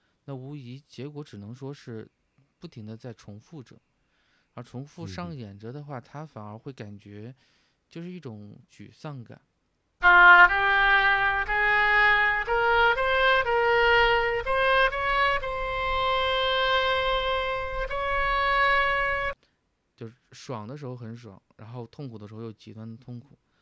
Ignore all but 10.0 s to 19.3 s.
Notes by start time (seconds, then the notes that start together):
10.02 F4
10.47 G4
11.47 G#4
12.47 A#4
12.96 C5
13.44 A#4
14.45 C5
14.90 C#5
15.41 C5
17.89 C#5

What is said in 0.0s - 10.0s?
那无疑结果只能说是不停的在重复着，而重复上演着的话，他反而会感觉就是一种沮丧感。